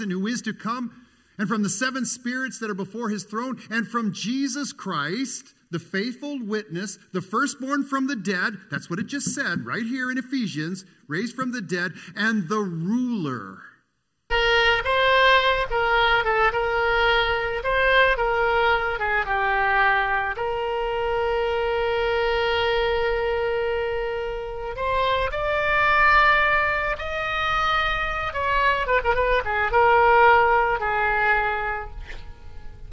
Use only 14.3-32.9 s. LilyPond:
\new Staff \with { instrumentName = "oboe" } { \time 4/4 \tempo 4 = 109 ais'4 c''4. ais'4 a'8 | ais'2 c''4 ais'4~ | ais'8 gis'8 g'2 ais'4~ | ais'1~ |
ais'2. c''4 | d''2. dis''4~ | dis''4. cis''4 b'16 ais'16 b'8 gis'8 | ais'2 gis'2 | }